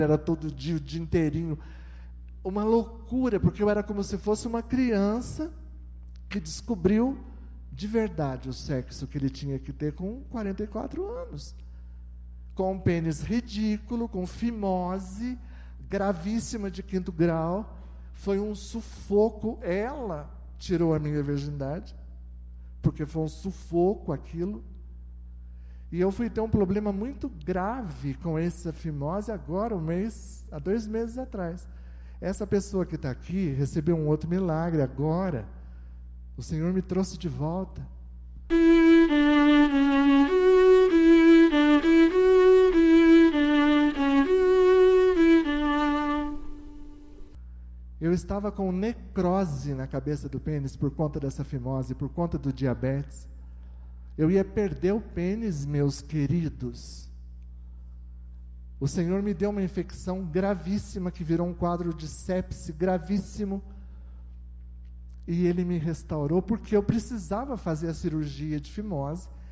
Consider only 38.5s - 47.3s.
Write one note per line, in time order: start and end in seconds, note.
38.50 39.08 E4
39.08 39.69 D4
39.69 40.28 C#4
40.28 40.88 F#4
40.90 41.50 E4
41.50 41.81 D4
41.83 42.10 E4
42.10 42.71 F#4
42.73 43.32 E4
43.32 43.92 D4
43.95 44.25 C#4
44.25 45.16 F#4
45.16 45.44 E4
45.44 46.35 D4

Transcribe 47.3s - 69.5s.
Eu estava com necrose na cabeça do pênis por conta dessa fimose, por conta do diabetes. Eu ia perder o pênis, meus queridos. O Senhor me deu uma infecção gravíssima que virou um quadro de sepse gravíssimo. E Ele me restaurou porque eu precisava fazer a cirurgia de fimose.